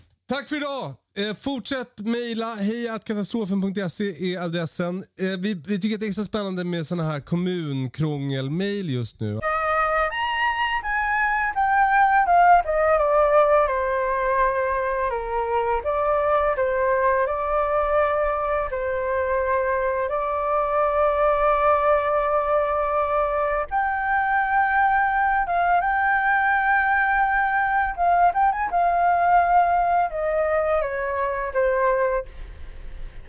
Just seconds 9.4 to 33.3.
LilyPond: \new Staff \with { instrumentName = "flute" } { \time 4/4 \tempo 4 = 84 dis''4 ais''4 gis''4 g''4 | f''8 dis''8 d''4 c''2 | ais'4 d''4 c''4 d''4~ | d''4 c''2 d''4~ |
d''1 | g''2~ g''8 f''8 g''4~ | g''2 f''8 g''16 gis''16 f''4~ | f''4 dis''4 cis''4 c''4 | }